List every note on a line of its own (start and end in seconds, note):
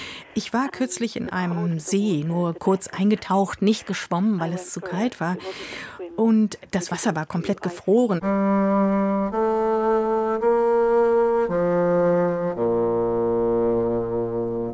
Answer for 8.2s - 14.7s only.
8.21 9.31 G3
9.31 10.40 A3
10.40 11.48 A#3
11.48 12.55 F3
12.55 14.73 A#2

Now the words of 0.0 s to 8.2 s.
Ich war kürzlich in einem See, nur kurz eingetaucht, nicht geschwommen, weil es zu kalt war. Und das Wasser war komplett gefroren.